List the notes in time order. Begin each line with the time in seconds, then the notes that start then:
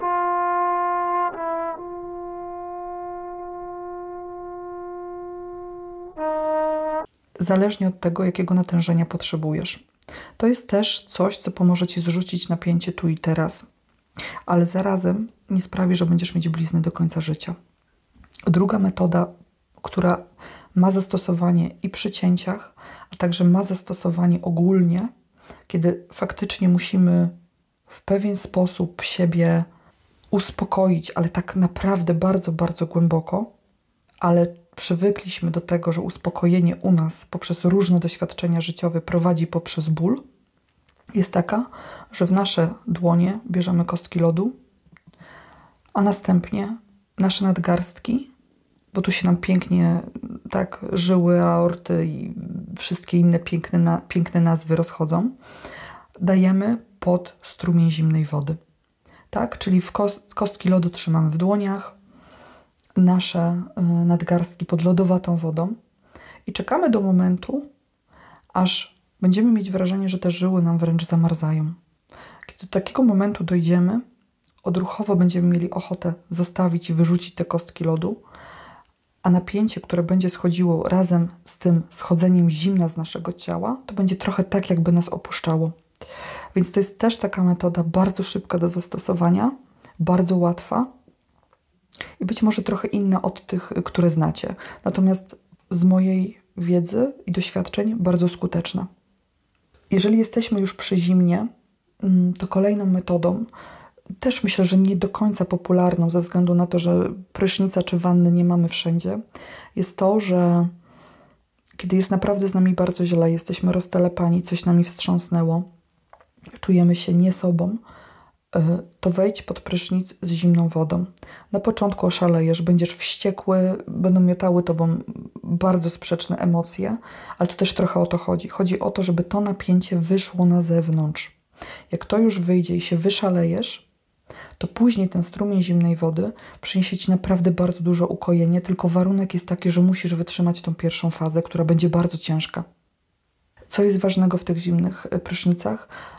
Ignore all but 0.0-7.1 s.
0.00 F4
1.32 E4
1.76 F4
6.16 D#4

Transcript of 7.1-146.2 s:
zależnie od tego, jakiego natężenia potrzebujesz. To jest też coś, co pomoże ci zrzucić napięcie tu i teraz, ale zarazem nie sprawi, że będziesz mieć blizny do końca życia. Druga metoda, która ma zastosowanie i przy cięciach, a także ma zastosowanie ogólnie, kiedy faktycznie musimy w pewien sposób siebie uspokoić, ale tak naprawdę bardzo, bardzo głęboko, ale przywykliśmy do tego, że uspokojenie u nas poprzez różne doświadczenia życiowe prowadzi poprzez ból, jest taka, że w nasze dłonie bierzemy kostki lodu, a następnie nasze nadgarstki, bo tu się nam pięknie tak żyły, aorty i wszystkie inne piękne, na, piękne nazwy rozchodzą, dajemy pod strumień zimnej wody. Tak, czyli w kostki lodu trzymamy w dłoniach, nasze y, nadgarstki pod lodowatą wodą i czekamy do momentu, aż będziemy mieć wrażenie, że te żyły nam wręcz zamarzają. Kiedy do takiego momentu dojdziemy, odruchowo będziemy mieli ochotę zostawić i wyrzucić te kostki lodu, a napięcie, które będzie schodziło razem z tym schodzeniem zimna z naszego ciała, to będzie trochę tak, jakby nas opuszczało. Więc to jest też taka metoda bardzo szybka do zastosowania, bardzo łatwa i być może trochę inna od tych, które znacie. Natomiast z mojej wiedzy i doświadczeń bardzo skuteczna. Jeżeli jesteśmy już przy zimnie, mm, to kolejną metodą, też myślę, że nie do końca popularną, ze względu na to, że prysznica czy wanny nie mamy wszędzie, jest to, że kiedy jest naprawdę z nami bardzo źle, jesteśmy roztelepani, coś nami wstrząsnęło, czujemy się nie sobą, to wejdź pod prysznic z zimną wodą. Na początku oszalejesz, będziesz wściekły, będą miotały tobą bardzo sprzeczne emocje, ale to też trochę o to chodzi. Chodzi o to, żeby to napięcie wyszło na zewnątrz. Jak to już wyjdzie i się wyszalejesz, to później ten strumień zimnej wody przyniesie ci naprawdę bardzo dużo ukojenia, tylko warunek jest taki, że musisz wytrzymać tą pierwszą fazę, która będzie bardzo ciężka. Co jest ważnego w tych zimnych e, prysznicach?